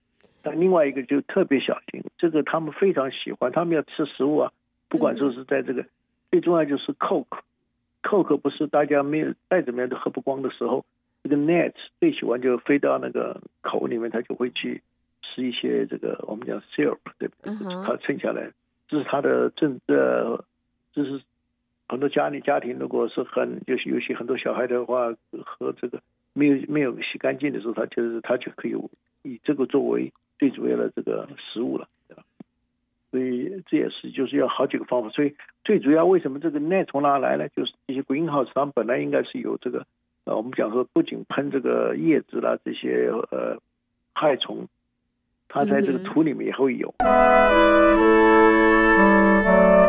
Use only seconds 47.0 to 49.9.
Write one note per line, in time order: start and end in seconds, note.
47.00 47.98 G#3
47.00 47.48 B3
47.00 47.96 B4
47.00 47.49 E5
47.49 49.42 E4
47.49 47.97 D5
47.96 48.94 A3
47.96 49.88 A4
47.96 49.42 C#5
48.96 49.44 G3
49.42 49.89 F#3
49.42 49.89 A3
49.42 49.89 D5